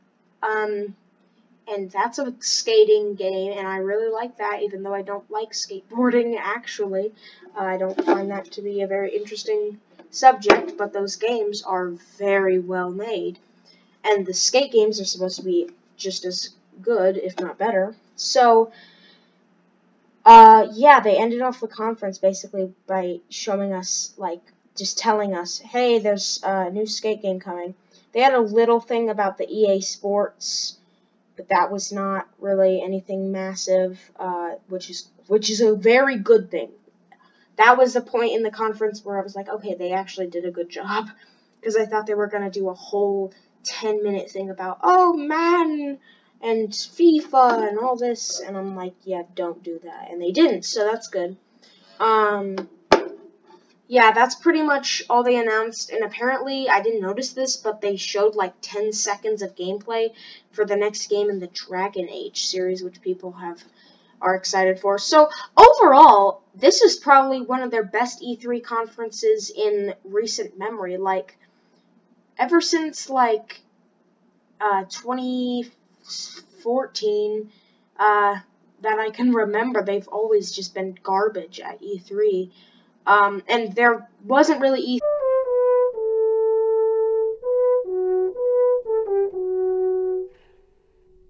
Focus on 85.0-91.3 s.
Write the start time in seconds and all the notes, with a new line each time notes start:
85.00 D5
85.20 C5
85.44 B4
85.93 A4
87.42 B4
87.84 F#4
88.35 B4
88.85 A4
89.06 G4
89.32 F#4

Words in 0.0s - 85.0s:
Um, and that's a skating game, and I really like that, even though I don't like skateboarding, actually. Uh, I don't find that to be a very interesting subject, but those games are very well made. And the skate games are supposed to be just as good, if not better. So, uh, yeah, they ended off the conference basically by showing us, like, just telling us, hey, there's a new skate game coming. They had a little thing about the EA Sports, but that was not really anything massive, uh, which is which is a very good thing. That was the point in the conference where I was like, okay, they actually did a good job, because I thought they were gonna do a whole 10 minute thing about, oh, Madden and FIFA and all this, and I'm like, yeah, don't do that, and they didn't, so that's good. Um, yeah, that's pretty much all they announced. And apparently, I didn't notice this, but they showed like 10 seconds of gameplay for the next game in the Dragon Age series, which people have are excited for. So overall, this is probably one of their best E3 conferences in recent memory. Like ever since like uh, 2014 uh, that I can remember, they've always just been garbage at E3. Um, and there wasn't really